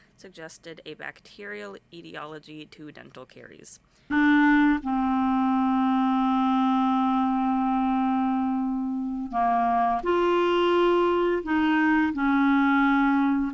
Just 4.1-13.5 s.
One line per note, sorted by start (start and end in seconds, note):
4.10 4.79 D4
4.82 9.31 C4
9.31 10.01 A#3
10.03 11.42 F4
11.43 12.12 D#4
12.13 13.52 C#4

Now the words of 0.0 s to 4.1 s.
suggested a bacterial etiology to dental caries.